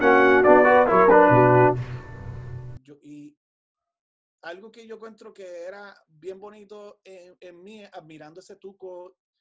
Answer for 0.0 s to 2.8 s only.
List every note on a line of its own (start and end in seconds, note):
0.00 0.44 A#3
0.00 0.44 C#4
0.00 0.67 F#4
0.00 0.43 F#5
0.43 0.90 B3
0.43 0.64 D4
0.43 0.87 D5
0.64 0.86 F#4
0.64 0.87 B4
0.86 1.30 F#3
0.86 1.08 E4
0.86 1.30 A#4
0.86 1.09 C#5
1.09 1.75 D4
1.09 1.74 B4
1.30 1.73 B2
1.30 1.77 F#4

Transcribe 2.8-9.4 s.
Yo, y algo que yo encuentro que era bien bonito en, mí, admirando ese tuco